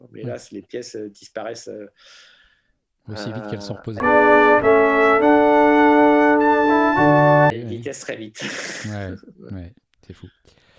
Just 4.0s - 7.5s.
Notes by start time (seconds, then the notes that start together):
4.00 B3 D4 G#4 D5
4.60 A3 C#4 A4 E5
5.19 D4 F#5
6.39 A5
6.69 E4
6.95 D3 F#4 D5